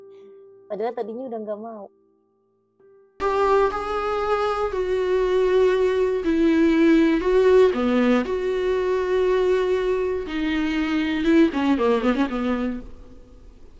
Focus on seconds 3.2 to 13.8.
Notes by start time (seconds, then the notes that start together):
3.20 G4
3.71 G#4
4.72 F#4
6.24 E4
7.20 F#4
7.73 B3
8.24 F#4
10.26 D#4
11.24 E4
11.53 C#4
11.78 A#3
12.02 B3
12.15 C#4
12.29 B3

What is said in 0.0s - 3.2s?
Padahal tadinya udah nggak mau